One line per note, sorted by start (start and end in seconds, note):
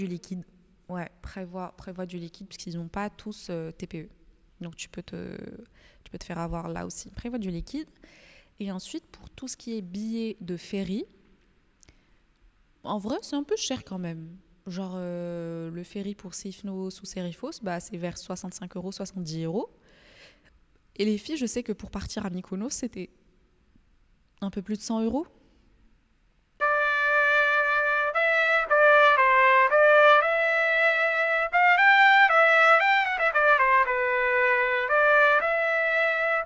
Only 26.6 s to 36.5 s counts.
26.60 28.14 D5
28.14 28.65 E5
28.69 29.17 D5
29.17 29.69 C5
29.70 30.21 D5
30.21 31.50 E5
31.52 31.77 F5
31.77 32.29 G5
32.29 32.80 E5
32.80 33.05 G5
33.05 33.18 F#5
33.19 33.31 E5
33.33 33.58 D5
33.58 33.84 C5
33.86 34.89 B4
34.89 35.40 D5
35.40 36.44 E5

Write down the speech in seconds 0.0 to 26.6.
liquide. Ouais, prévoit, prévoit du liquide puisqu'ils n'ont pas tous euh, TPE. Donc tu peux, te, tu peux te faire avoir là aussi. Prévoit du liquide. Et ensuite, pour tout ce qui est billets de ferry, en vrai, c'est un peu cher quand même. Genre, euh, le ferry pour Sifnos ou Serifos, bah, c'est vers 65 euros, 70 euros. Et les filles, je sais que pour partir à Mykonos, c'était un peu plus de 100 euros.